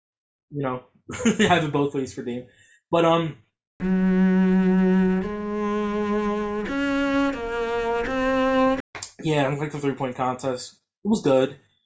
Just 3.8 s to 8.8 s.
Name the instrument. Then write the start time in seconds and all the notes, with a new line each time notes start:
cello
3.80 F#3
5.22 G#3
6.68 C#4
7.33 A#3
8.06 C4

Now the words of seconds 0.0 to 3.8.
you know, I have it both ways for Dame. But um,